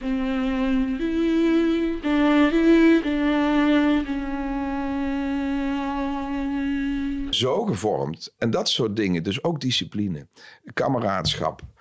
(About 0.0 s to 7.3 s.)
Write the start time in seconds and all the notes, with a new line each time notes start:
0.01 C4
0.99 E4
2.03 D4
2.51 E4
3.03 D4
4.05 C#4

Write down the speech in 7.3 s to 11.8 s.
zo gevormd. En dat soort dingen. Dus ook discipline, kameraadschap,